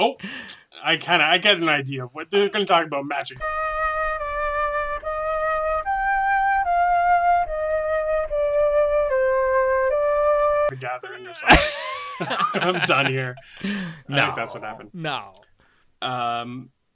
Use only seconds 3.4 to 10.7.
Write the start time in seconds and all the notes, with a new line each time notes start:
3.40 D#5
4.18 D5
5.02 D#5
5.84 G5
6.64 F5
7.46 D#5
8.29 D5
9.10 C5
9.90 D5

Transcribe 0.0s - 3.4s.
"Oh, I kind of I get an idea of what they're going to talk about Magic